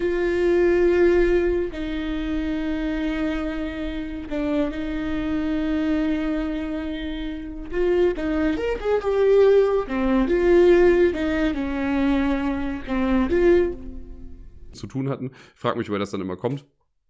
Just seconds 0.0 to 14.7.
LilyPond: \new Staff \with { instrumentName = "viola" } { \time 4/4 \tempo 4 = 140 f'1 | dis'1~ | dis'2 d'4 dis'4~ | dis'1~ |
dis'2 f'4 dis'4 | ais'8 gis'8 g'2 c'4 | f'2 dis'4 cis'4~ | cis'2 c'4 f'4 | }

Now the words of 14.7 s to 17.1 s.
zu tun hatten. Ich frage mich, woher das dann immer kommt.